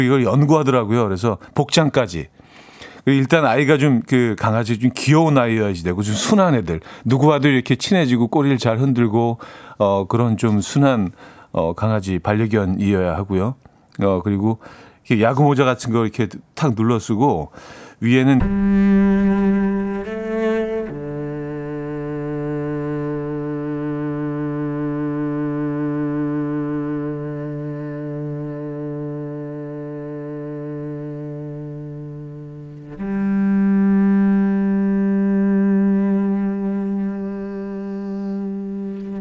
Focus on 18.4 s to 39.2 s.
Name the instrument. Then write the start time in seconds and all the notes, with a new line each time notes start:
cello
18.40 G3
20.04 A3
20.89 D3
32.98 G3